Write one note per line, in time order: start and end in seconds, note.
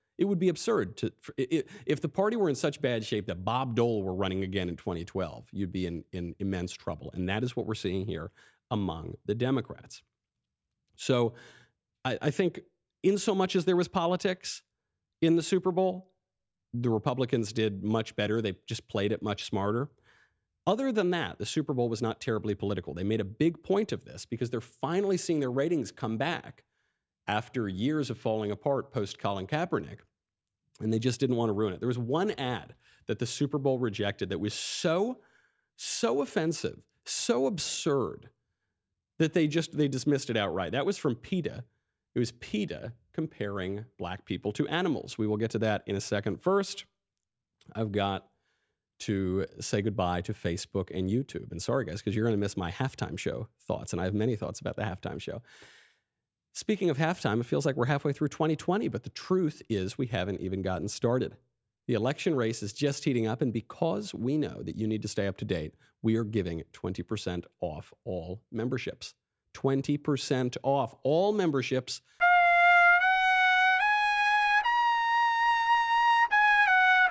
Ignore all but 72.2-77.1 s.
72.20 73.00 F5
73.00 73.80 F#5
73.80 74.62 G#5
74.63 76.28 A#5
76.30 76.66 G#5
76.66 77.08 F#5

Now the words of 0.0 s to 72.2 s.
It would be absurd to if the party were in such bad shape that Bob Dole were running again in 2012, you'd be in, in immense trouble. And that is what we're seeing here among the Democrats. So I, I think in so much as there was politics in the Super Bowl, the Republicans did much better. They just played it much smarter. Other than that, the Super Bowl was not terribly political. They made a big point of this because they're finally seeing their ratings come back after years of falling apart post Colin Kaepernick. And they just didn't want to ruin it. There was one ad that the Super Bowl rejected that was so, so offensive, so absurd that they just they dismissed it outright. That was from PETA. It was PETA comparing black people to animals. We will get to that in a second. First, I've got to say goodbye to Facebook and YouTube. And sorry, guys, because you're going to miss my halftime show thoughts. And I have many thoughts about the halftime show. Speaking of halftime, it feels like we're halfway through 2020, but the truth is we haven't even gotten started. The election race is just heating up, and because we know that you need to stay up to date, we are giving 20% off all memberships. 20% off all memberships